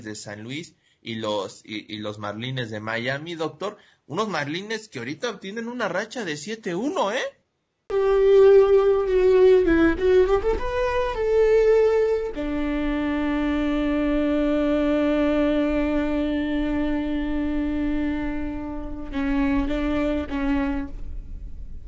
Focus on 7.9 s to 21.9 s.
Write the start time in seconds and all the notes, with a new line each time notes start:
7.90 G4
9.07 F#4
9.65 E4
9.98 F#4
10.27 G4
10.42 A4
10.58 B4
11.14 A4
12.35 D4
19.12 C#4
19.67 D4
20.29 C#4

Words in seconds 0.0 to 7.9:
de San Luis y los y, los Marlines de Miami. Doctor unos Marlines que ahorita tienen una racha de 7-1 eh